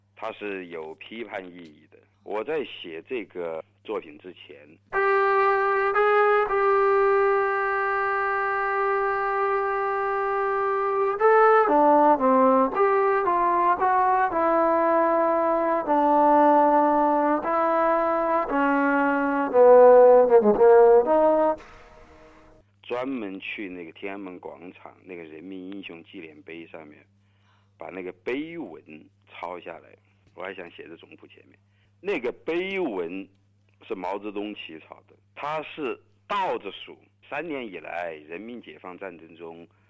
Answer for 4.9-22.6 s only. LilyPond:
\new Staff \with { instrumentName = "trombone" } { \time 4/4 \tempo 4 = 115 g'2 gis'4 g'4~ | g'1~ | g'1 | a'4 d'4 c'4 g'4 |
f'4 fis'4 e'2~ | e'4 d'2. | e'2 cis'2 | b4. ais16 gis16 ais4 dis'4 | }